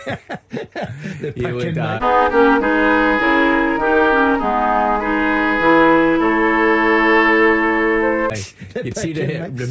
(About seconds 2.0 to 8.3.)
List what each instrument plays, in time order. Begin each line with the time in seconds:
2.00 bassoon B3, clarinet B3, oboe D#4, flute G#4
2.29 bassoon A#3, clarinet C#4, oboe G4, flute A#4
2.60 bassoon G#3, clarinet D#4, oboe G#4, flute B4
3.18 bassoon C#3, clarinet E4, flute A#4
3.76 bassoon D#3, clarinet D#4, oboe G4
4.11 clarinet C#4
4.38 bassoon G#3, clarinet B3, oboe D#4, flute G#4
5.00 clarinet D#4, oboe G#4, flute B4
5.59 bassoon E3, clarinet E4
6.19 bassoon A3, oboe A4, flute C#5
8.01 flute C5